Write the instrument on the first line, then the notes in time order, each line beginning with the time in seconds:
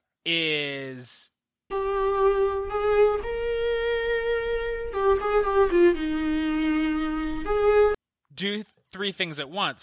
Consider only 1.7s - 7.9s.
viola
1.70 G4
2.70 G#4
3.22 A#4
4.93 G4
5.20 G#4
5.44 G4
5.70 F4
5.94 D#4
7.45 G#4